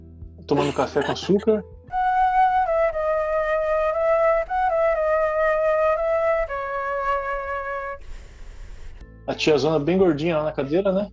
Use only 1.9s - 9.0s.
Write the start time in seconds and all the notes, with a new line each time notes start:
1.90 F#5
2.66 E5
2.91 D#5
3.93 E5
4.47 F#5
4.69 E5
4.95 D#5
5.96 E5
6.47 C#5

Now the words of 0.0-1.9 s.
tomando café com açúcar,